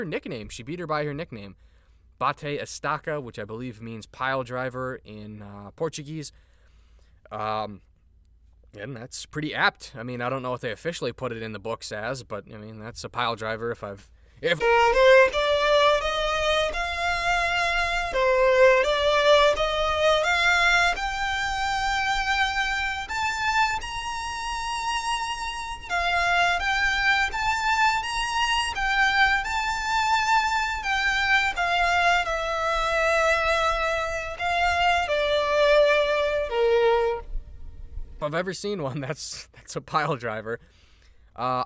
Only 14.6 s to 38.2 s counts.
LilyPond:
\new Staff \with { instrumentName = "violin" } { \time 4/4 \tempo 4 = 85 ais'8 c''8 d''4 dis''4 f''4~ | f''4 c''4 d''4 dis''4 | f''4 g''2. | a''4 ais''2. |
f''4 g''4 a''4 ais''4 | g''4 a''2 g''4 | f''4 e''2. | f''4 d''2 ais'4 | }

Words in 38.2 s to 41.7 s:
I've ever seen one, that's that's a pile driver. Uh,